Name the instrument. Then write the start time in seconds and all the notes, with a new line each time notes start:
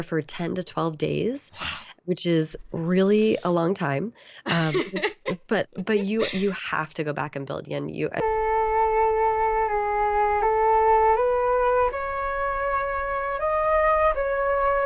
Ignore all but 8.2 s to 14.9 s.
flute
8.20 A4
9.68 G#4
10.42 A4
11.16 B4
11.91 C#5
13.39 D#5
14.14 C#5